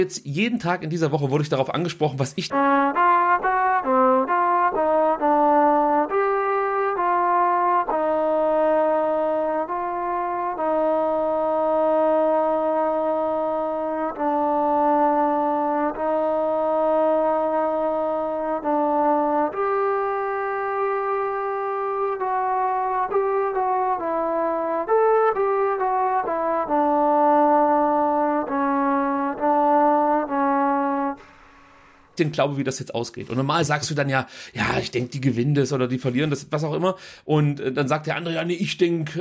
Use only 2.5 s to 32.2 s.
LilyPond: \new Staff \with { instrumentName = "trombone" } { \time 4/4 \tempo 4 = 67 cis'8 f'8 fis'8 c'8 f'8 dis'8 d'4 | g'4 f'4 dis'2 | f'4 dis'2.~ | dis'4 d'2 dis'4~ |
dis'2 d'4 g'4~ | g'2 fis'4 g'8 fis'8 | e'4 a'8 g'8 fis'8 e'8 d'4~ | d'4 cis'4 d'4 cis'4 | }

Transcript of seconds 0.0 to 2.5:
jetzt jeden Tag in dieser Woche wurde ich darauf angesprochen, was ich